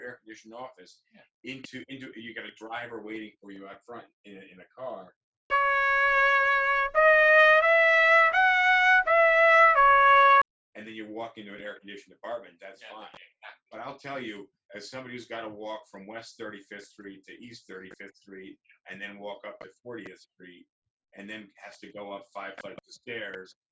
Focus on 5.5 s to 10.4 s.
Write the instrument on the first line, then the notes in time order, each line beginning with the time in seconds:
trumpet
5.50 C#5
6.94 D#5
7.61 E5
8.32 F#5
9.06 E5
9.75 C#5